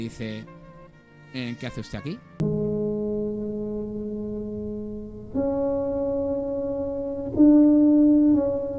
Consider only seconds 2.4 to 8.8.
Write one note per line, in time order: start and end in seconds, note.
2.40 5.34 G#3
5.34 7.31 C#4
7.36 8.34 D4
8.34 8.78 C#4